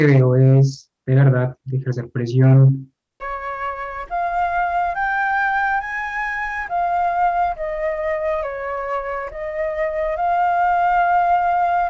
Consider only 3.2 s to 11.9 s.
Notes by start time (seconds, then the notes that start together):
3.20 C#5
4.09 F5
4.94 G5
5.80 G#5
6.68 F5
7.56 D#5
8.42 C#5
9.31 D#5
10.16 F5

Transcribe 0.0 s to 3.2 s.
veo es, de verdad, ejercer presión,